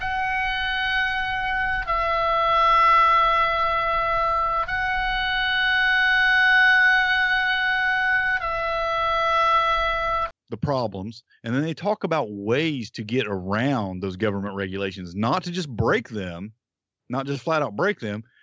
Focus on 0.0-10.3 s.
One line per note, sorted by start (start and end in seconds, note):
0.00 1.86 F#5
1.86 4.67 E5
4.67 8.40 F#5
8.40 10.27 E5